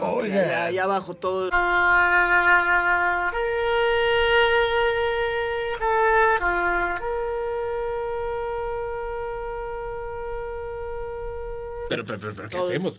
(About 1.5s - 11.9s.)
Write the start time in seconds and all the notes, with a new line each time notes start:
1.50 F4
3.32 A#4
5.79 A4
6.40 F4
7.00 A#4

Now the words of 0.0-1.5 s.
Oiga. Ya, ya, ya abajo todo.